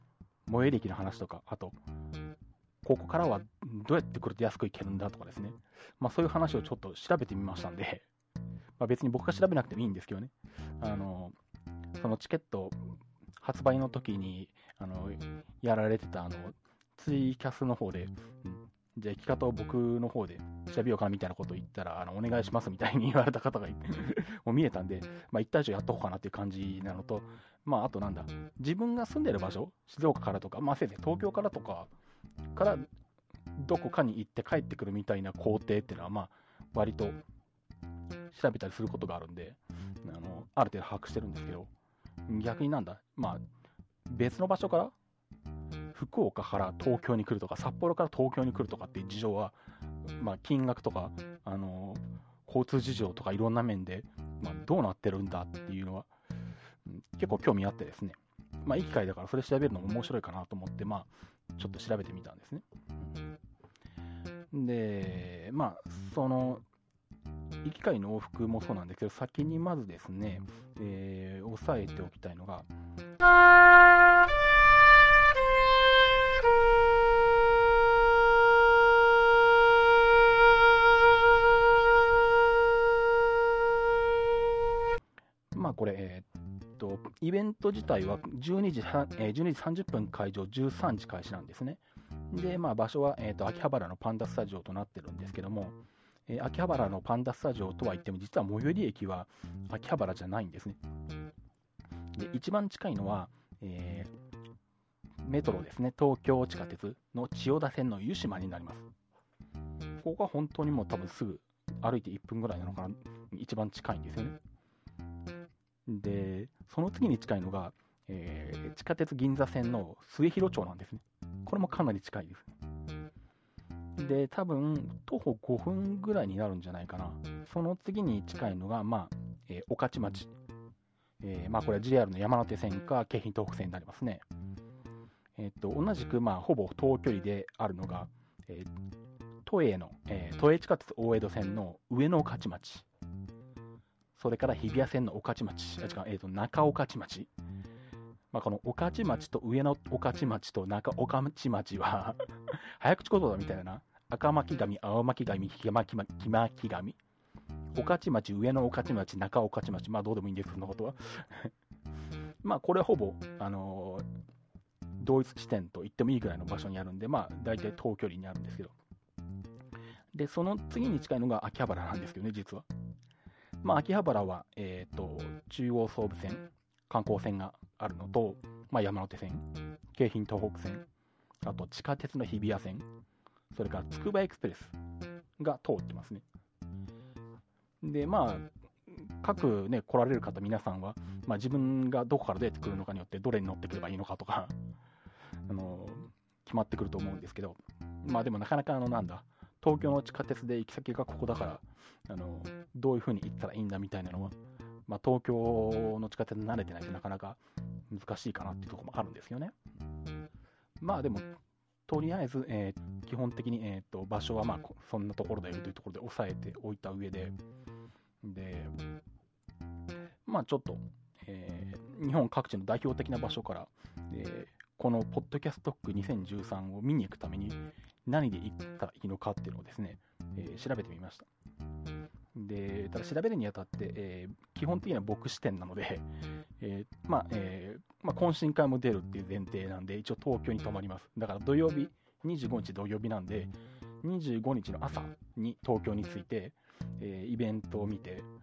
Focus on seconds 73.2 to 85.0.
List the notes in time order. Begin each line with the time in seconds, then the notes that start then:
73.20 F4
74.27 D5
75.35 C5
76.42 A#4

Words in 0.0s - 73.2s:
最寄り駅の話とか、あと、ここからはどうやって来ると安く行けるんだとかですね、まあ、そういう話をちょっと調べてみましたんで、まあ、別に僕が調べなくてもいいんですけどね、あの、そのチケット発売の時に、あの、やられてた、あの、ツイキャスの方で、うんじゃあ行き方を僕の方で調べようかなみたいなことを言ったら、あの、お願いしますみたいに言われた方がいて、もう見えたんで、まあ一体以上やっとこうかなっていう感じなのと、まああとなんだ、自分が住んでる場所、静岡からとか、まあせいぜい東京からとか、から、どこかに行って帰ってくるみたいな工程っていうのは、まあ、割と調べたりすることがあるんで、あの、ある程度把握してるんですけど、逆になんだ、まあ、別の場所から福岡から東京に来るとか、札幌から東京に来るとかっていう事情は、まあ、金額とか、あの交通事情とかいろんな面で、まあ、どうなってるんだっていうのは、結構興味あってですね。まあ、いい機会だからそれ調べるのも面白いかなと思って、まあ、ちょっと調べてみたんですね。で、まあ、その、行き会の往復もそうなんですけど、先にまずですね、えー押さえておきたいのが、